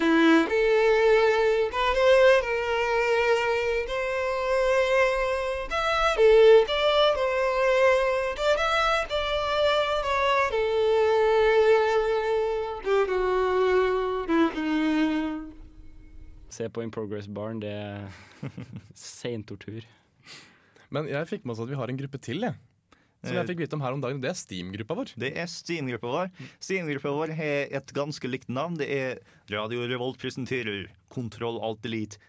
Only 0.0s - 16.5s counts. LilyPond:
\new Staff \with { instrumentName = "violin" } { \time 4/4 \tempo 4 = 124 e'4 a'2~ a'8 b'8 | c''4 ais'2. | c''2.~ c''8. e''16~ | e''8. a'4 d''4 c''4~ c''16~ |
c''4~ c''16 d''8 e''4 d''4~ d''16~ | d''8. cis''4 a'2~ a'16~ | a'2~ a'8 g'8 fis'4~ | fis'4. e'8 dis'2 | }